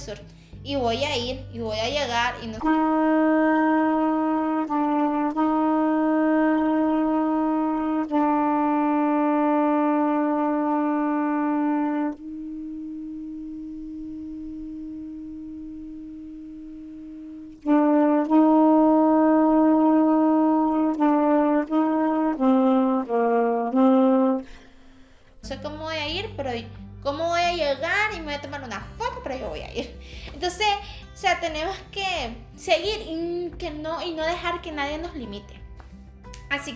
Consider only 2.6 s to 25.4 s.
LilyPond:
\new Staff \with { instrumentName = "saxophone" } { \time 4/4 \tempo 4 = 88 dis'2. d'4 | dis'1 | d'1~ | d'2 dis'2~ |
dis'1~ | dis'2 d'4 dis'4~ | dis'2. d'4 | dis'4 c'4 ais4 c'4 | }